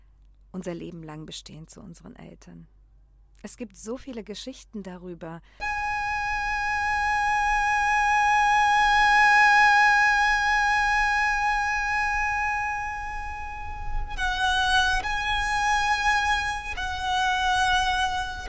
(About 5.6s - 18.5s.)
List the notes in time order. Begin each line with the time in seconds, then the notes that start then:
5.60 G#5
14.16 F#5
15.03 G#5
16.76 F#5